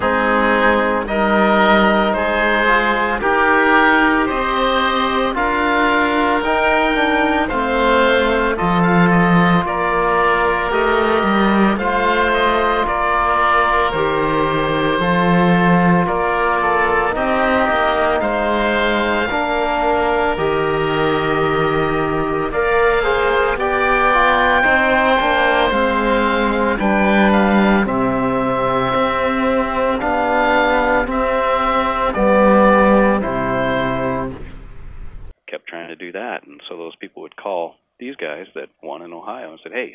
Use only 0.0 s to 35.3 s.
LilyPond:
<<
  \new Staff \with { instrumentName = "oboe" } { \time 4/4 \tempo 4 = 56 gis'4 dis''4 c''4 ais'4 | dis''4 f''4 g''4 f''4 | dis''16 f''16 dis''8 d''4 dis''4 f''8 dis''8 | d''4 c''2 d''4 |
dis''4 f''2 dis''4~ | dis''4 f''4 g''2 | f''4 g''8 f''8 e''2 | f''4 e''4 d''4 c''4 | }
  \new Staff \with { instrumentName = "oboe" } { \time 4/4 dis'4 ais'4 gis'4 g'4 | c''4 ais'2 c''4 | a'4 ais'2 c''4 | ais'2 a'4 ais'8 a'8 |
g'4 c''4 ais'2~ | ais'4 d''8 c''8 d''4 c''4~ | c''4 b'4 g'2~ | g'1 | }
  \new Staff \with { instrumentName = "trombone" } { \time 4/4 c'4 dis'4. f'8 g'4~ | g'4 f'4 dis'8 d'8 c'4 | f'2 g'4 f'4~ | f'4 g'4 f'2 |
dis'2 d'4 g'4~ | g'4 ais'8 gis'8 g'8 f'8 dis'8 d'8 | c'4 d'4 c'2 | d'4 c'4 b4 e'4 | }
  \new Staff \with { instrumentName = "cello" } { \time 4/4 gis4 g4 gis4 dis'4 | c'4 d'4 dis'4 a4 | f4 ais4 a8 g8 a4 | ais4 dis4 f4 ais4 |
c'8 ais8 gis4 ais4 dis4~ | dis4 ais4 b4 c'8 ais8 | gis4 g4 c4 c'4 | b4 c'4 g4 c4 | }
>>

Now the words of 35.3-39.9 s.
kept trying to do that. And so those people would call these guys that won in Ohio and said, "Hey,